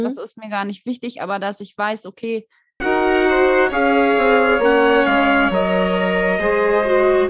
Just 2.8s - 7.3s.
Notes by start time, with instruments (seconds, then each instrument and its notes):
2.80 bassoon D#4, viola F#4, violin A#4, trumpet F#5
3.29 violin C5
3.69 bassoon C#4, viola G#4, violin C#5, trumpet F5
4.17 bassoon C4
4.58 bassoon A#3, viola C#4, trumpet F#5
5.05 bassoon G#3, trumpet F5
5.50 bassoon F#3, viola A#4, trumpet D#5
6.39 bassoon G#3, viola G#4, violin C5
6.85 viola F#4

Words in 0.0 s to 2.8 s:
Das ist mir gar nicht wichtig, aber dass ich weiß, okay,